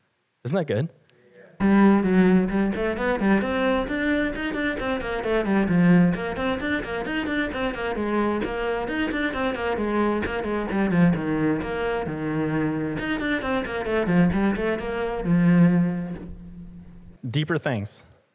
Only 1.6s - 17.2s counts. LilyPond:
\new Staff \with { instrumentName = "cello" } { \time 4/4 \tempo 4 = 132 g4 fis4 g8 a8 b8 g8 | c'4 d'4 dis'8 d'8 c'8 ais8 | a8 g8 f4 ais8 c'8 d'8 ais8 | dis'8 d'8 c'8 ais8 gis4 ais4 |
dis'8 d'8 c'8 ais8 gis4 ais8 gis8 | g8 f8 dis4 ais4 dis4~ | dis4 dis'8 d'8 c'8 ais8 a8 f8 | g8 a8 ais4 f2 | }